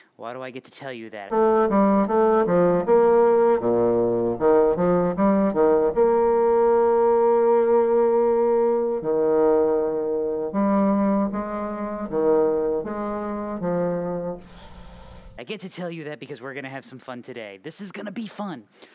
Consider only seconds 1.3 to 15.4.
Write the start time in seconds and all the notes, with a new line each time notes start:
1.30 A3
1.69 G3
2.07 A3
2.46 F3
2.85 A#3
3.59 A#2
4.39 D#3
4.76 F3
5.16 G3
5.53 D#3
5.95 A#3
9.01 D#3
10.52 G3
11.32 G#3
12.09 D#3
12.83 G#3
13.59 F3